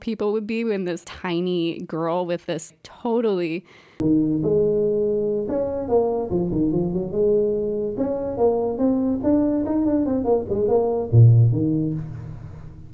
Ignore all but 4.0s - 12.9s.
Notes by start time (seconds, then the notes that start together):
4.00 D#3
4.42 G#3
5.48 C#4
5.88 A#3
6.30 F3
6.51 D#3
6.72 F3
6.93 F#3
7.11 G#3
7.97 C#4
8.37 A#3
8.78 C4
9.23 D4
9.65 D#4
9.85 D4
10.05 C4
10.24 A#3
10.49 G#3
10.68 A#3
11.11 A#2
11.52 D#3